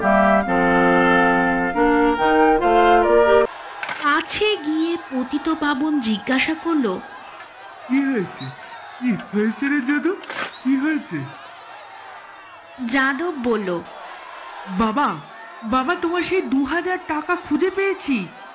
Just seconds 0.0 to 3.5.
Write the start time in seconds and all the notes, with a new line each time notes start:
0.00 G3 A#3 G4 E5
0.41 F3 C4 F5
0.47 A4
1.73 A#3 D4 A#4
2.17 D#3 D#4 G5
2.57 A3 F4 C5 F5
3.01 A#3 A#4 D5
3.25 G4